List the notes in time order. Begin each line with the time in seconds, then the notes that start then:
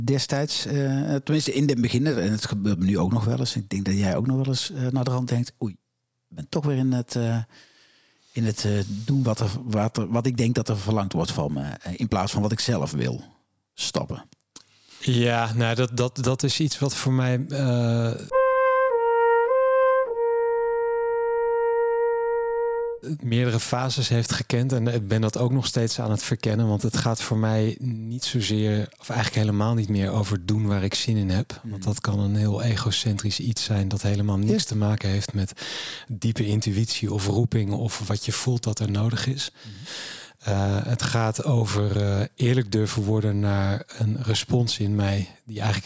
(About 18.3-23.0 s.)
18.31 C5
18.90 A#4
19.47 C5
20.06 A#4